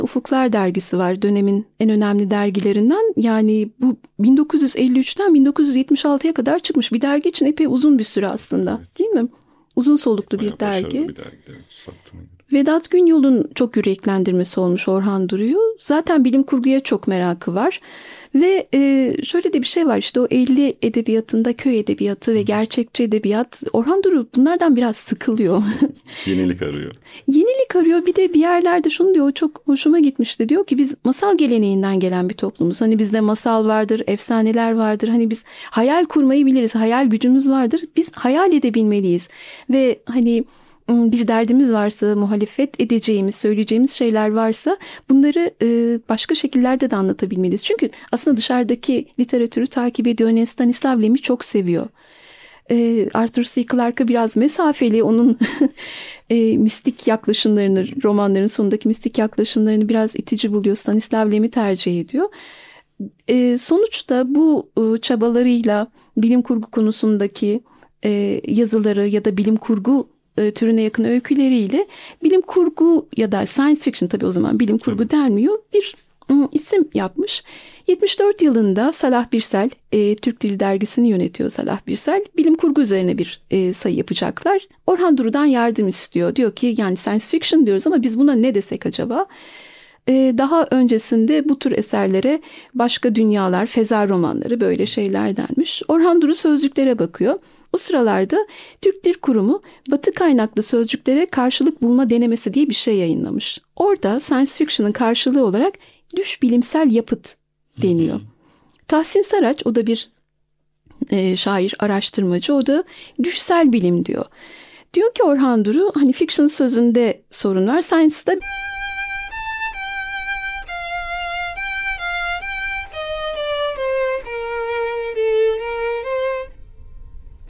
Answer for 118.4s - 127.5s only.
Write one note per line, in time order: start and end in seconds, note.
118.40 119.30 G5
119.30 119.73 A5
119.73 120.63 G5
120.67 121.55 F5
121.55 121.98 G5
121.98 122.41 F5
122.41 122.86 G5
122.92 123.35 D#5
123.35 123.76 D5
123.76 124.21 C5
124.24 125.14 A#4
125.14 125.59 A4
125.59 126.03 A#4
126.03 126.48 C5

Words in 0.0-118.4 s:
Ufuklar dergisi var. Dönemin en önemli dergilerinden. Yani bu 1953'ten 1976'ya kadar çıkmış bir dergi için epey uzun bir süre aslında. Değil mi? Uzun soluklu bir Bayağı başarılı dergi. Bir dergi göre. Vedat Günyol'un çok yüreklendirmesi olmuş Orhan Duru'yu. Zaten bilim kurguya çok merakı var. Ve e, şöyle de bir şey var işte o 50 edebiyatında köy edebiyatı ve gerçekçi edebiyat. Orhan Duru bunlardan biraz sıkılıyor. Yenilik arıyor. Yenilik arıyor bir de bir yerlerde şunu diyor çok hoşuma gitmişti. Diyor ki biz masal geleneğinden gelen bir toplumuz. Hani bizde masal vardır, efsaneler vardır. Hani biz hayal kurmayı biliriz, hayal gücümüz vardır. Biz hayal edebilmeliyiz. Ve hani bir derdimiz varsa, muhalefet edeceğimiz, söyleyeceğimiz şeyler varsa bunları e, başka şekillerde de anlatabilmeliyiz. Çünkü aslında dışarıdaki literatürü takip ediyor. Stanislav Lem'i çok seviyor. Arthur C. Clarke'a biraz mesafeli onun mistik yaklaşımlarını romanların sonundaki mistik yaklaşımlarını biraz itici buluyor. Stanislav Lem'i tercih ediyor. Sonuçta bu e, çabalarıyla bilim kurgu konusundaki yazıları ya da bilim kurgu e, türüne yakın öyküleriyle bilim kurgu ya da science fiction tabii o zaman bilim kurgu denmiyor bir ım, isim yapmış. 74 yılında Salah Birsel, e, Türk Dili Dergisi'ni yönetiyor Salah Birsel. Bilim kurgu üzerine bir e, sayı yapacaklar. Orhan Duru'dan yardım istiyor. Diyor ki yani science fiction diyoruz ama biz buna ne desek acaba? E, daha öncesinde bu tür eserlere başka dünyalar, feza romanları böyle şeyler denmiş. Orhan Duru sözcüklere bakıyor. O sıralarda Türk Dil Kurumu batı kaynaklı sözcüklere karşılık bulma denemesi diye bir şey yayınlamış. Orada science fiction'ın karşılığı olarak düş bilimsel yapıt deniyor. Tahsin Saraç o da bir e, şair, araştırmacı o da düşsel bilim diyor. Diyor ki Orhan Duru hani fiction sözünde sorun var. Science'da